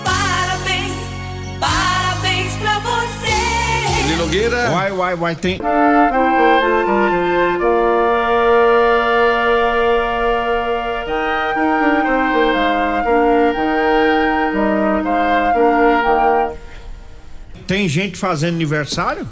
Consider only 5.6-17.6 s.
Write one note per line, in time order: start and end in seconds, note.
5.60 6.10 D4
5.60 6.08 D4
5.60 6.12 A4
5.60 6.11 F5
6.08 6.33 C4
6.08 6.60 E4
6.08 6.86 C5
6.08 6.60 G5
6.36 6.59 A#3
6.59 6.84 A3
6.59 8.09 F4
6.59 7.59 A5
6.86 7.11 G3
6.86 7.11 A#4
7.11 7.59 F3
7.11 7.59 C5
7.59 11.05 A#3
7.59 11.06 D5
7.59 11.07 F5
8.10 11.55 A#4
11.05 11.55 D#3
11.05 11.55 D#5
11.05 12.53 G5
11.55 13.04 D#4
11.55 11.79 D#4
11.55 12.03 A#4
11.79 12.04 D4
12.03 12.31 C4
12.03 13.03 C5
12.32 12.54 A#3
12.53 13.04 G#3
12.53 13.52 F5
13.04 13.54 A#3
13.04 13.55 D4
13.04 15.03 A#4
13.53 14.52 D#3
13.53 15.53 D#4
13.53 14.52 G5
14.52 15.02 G3
14.52 15.03 D#5
15.03 15.52 G#3
15.03 15.53 C5
15.03 16.01 F5
15.53 16.03 A#3
15.53 16.01 D4
15.53 16.53 A#4
16.01 16.55 D#3
16.01 16.50 A#3
16.01 16.51 G5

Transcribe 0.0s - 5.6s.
parabéns. Nogueira. Uai, uai, uai, tem,